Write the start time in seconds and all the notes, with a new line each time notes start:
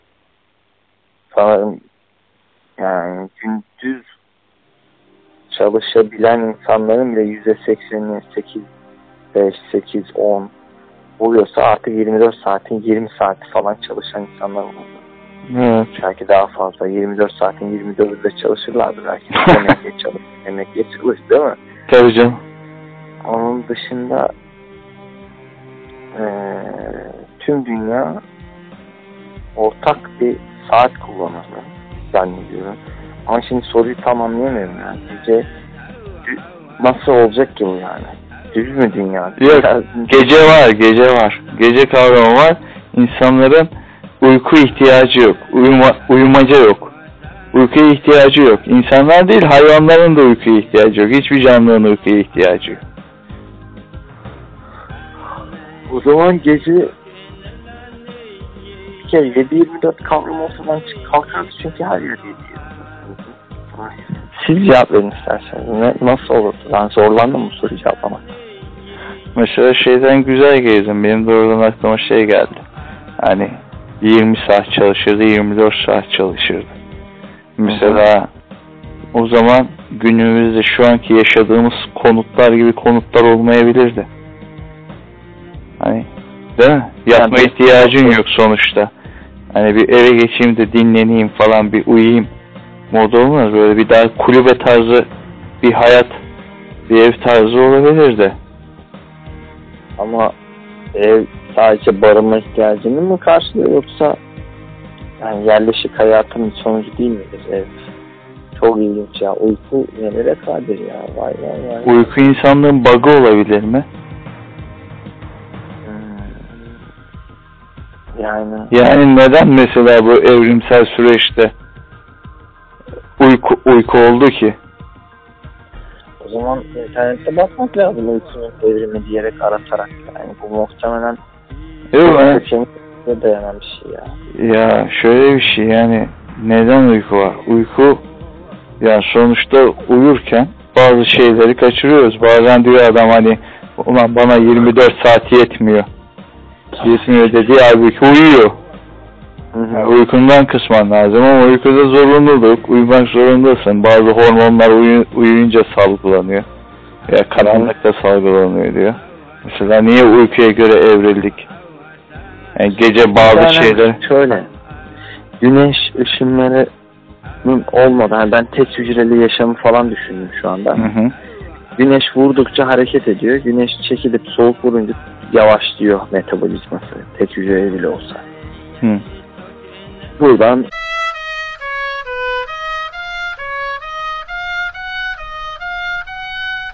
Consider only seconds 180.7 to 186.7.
180.71 E5
181.13 D#5
181.60 C#5
182.05 B4
182.47 D#5
182.92 F5
183.37 C#5
183.80 D#5
184.27 F5
184.73 F#5
185.17 D#5
185.59 F5
186.06 F#5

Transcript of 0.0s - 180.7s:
sanırım yani gündüz çalışabilen insanların bile yüzde sekseni 8, 5, 8, 10 oluyorsa artık 24 saatin 20 saati falan çalışan insanlar oldu. Evet. Belki daha fazla. 24 saatin 24'ü de çalışırlardı belki. Emekliye çalış, emekliye çalış değil mi? Tabii canım. Onun dışında eee, tüm dünya ortak bir saat kullanırdı zannediyorum. Ama şimdi soruyu tamamlayamıyorum yani. Gece nasıl olacak ki bu yani? Düz mü dünya? Yok. Gece var, gece var. Gece kavramı var. İnsanların uyku ihtiyacı yok. Uyuma, uyumaca yok. Uykuya ihtiyacı yok. İnsanlar değil, hayvanların da uykuya ihtiyacı yok. Hiçbir canlının uykuya ihtiyacı yok. O zaman gece bir kere 7-24 kavram ortadan çık kalkardı çünkü her yer 7 Siz cevap verin isterseniz. Ne, nasıl olurdu? Ben zorlandım bu soruyu cevaplamakta. Mesela şeyden güzel gezdim. Benim doğrudan aklıma şey geldi. Hani 20 saat çalışırdı, 24 saat çalışırdı. Mesela o zaman günümüzde şu anki yaşadığımız konutlar gibi konutlar olmayabilirdi. Hani değil mi? Yatma Yani- ihtiyacın yok sonuçta. Hani bir eve geçeyim de dinleneyim falan bir uyuyayım modu olmaz. Böyle bir daha kulübe tarzı bir hayat, bir ev tarzı olabilirdi. Ama ev sadece barınma ihtiyacını mı karşılıyor yoksa Yani yerleşik hayatın sonucu değil midir? Evet. Çok ilginç ya. Uyku nelere kadir ya. Vay vay vay. Uyku insanlığın bug'ı olabilir mi? Yani Yani neden mesela bu evrimsel süreçte uyku uyku oldu ki? o zaman internette bakmak lazım uykunun evrimi diyerek aratarak. Yani bu muhtemelen mi? kesinlikle dayanan bir şey ya. Ya şöyle bir şey yani neden uyku var? Uyku yani sonuçta uyurken bazı şeyleri kaçırıyoruz. Bazen diyor adam hani ulan bana 24 saat yetmiyor. Yetmiyor dediği halbuki uyuyor. Yani uykundan kısman lazım ama uykuda zorunluluk, uyumak zorundasın. Bazı hormonlar uyu- uyuyunca salgılanıyor. Ya karanlıkta salgılanıyor diyor. Mesela niye uykuya göre evrildik? Yani gece bazı Yani şeyler... Şöyle. Güneş ışınlarının olmadan yani ben tek hücreli yaşamı falan düşündüm şu anda. Hı hı. Güneş vurdukça hareket ediyor. Güneş çekilip soğuk vurunca yavaşlıyor metabolizması. Tek hücreli bile olsa. Hı. Buradan